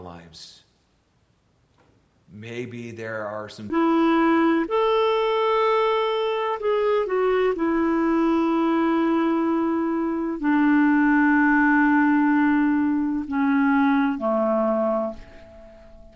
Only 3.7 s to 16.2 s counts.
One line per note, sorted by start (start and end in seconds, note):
3.70 4.65 E4
4.68 6.59 A4
6.59 7.06 G#4
7.06 7.54 F#4
7.55 10.39 E4
10.39 13.25 D4
13.28 14.18 C#4
14.18 15.13 A3